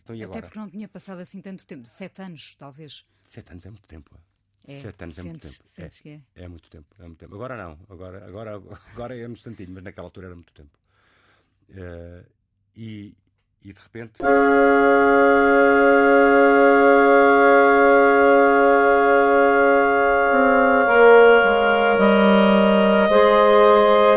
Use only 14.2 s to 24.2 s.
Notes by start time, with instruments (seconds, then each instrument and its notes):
14.20 bassoon C#4, clarinet G#4 F5, saxophone C#5
20.30 bassoon C4
20.86 bassoon A#3, clarinet A#4
21.43 bassoon G#3
21.97 bassoon G3, clarinet D#5
23.09 bassoon G#3, clarinet G#4, saxophone C5